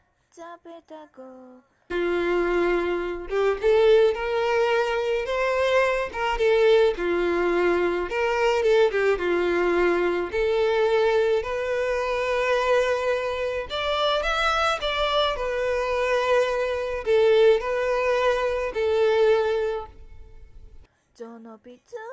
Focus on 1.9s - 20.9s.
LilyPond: \new Staff \with { instrumentName = "violin" } { \time 4/4 \tempo 4 = 107 f'2~ f'8 g'8 a'4 | ais'2 c''4. ais'8 | a'4 f'2 ais'4 | a'8 g'8 f'2 a'4~ |
a'4 b'2.~ | b'4 d''4 e''4 d''4 | b'2. a'4 | b'2 a'2 | }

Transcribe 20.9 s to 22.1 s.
저 높이 두